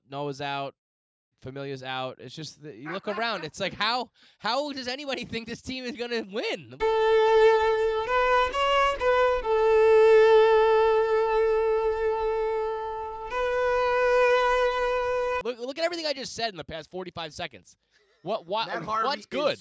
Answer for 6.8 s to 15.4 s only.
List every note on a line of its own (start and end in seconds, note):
6.80 8.06 A4
8.06 8.50 B4
8.52 8.95 C#5
8.99 9.42 B4
9.42 13.30 A4
13.30 15.41 B4